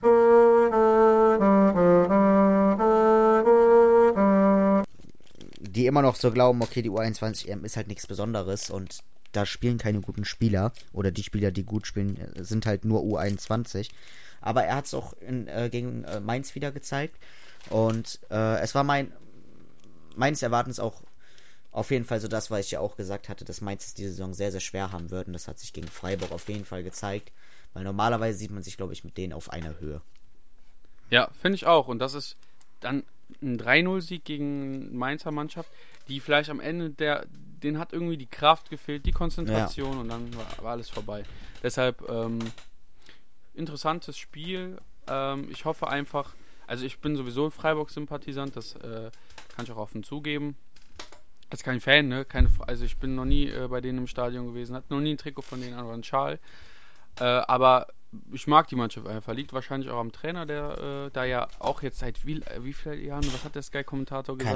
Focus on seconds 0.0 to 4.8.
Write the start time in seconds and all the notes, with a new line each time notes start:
0.03 A#3
0.70 A3
1.38 G3
1.74 F3
2.08 G3
2.77 A3
3.43 A#3
4.14 G3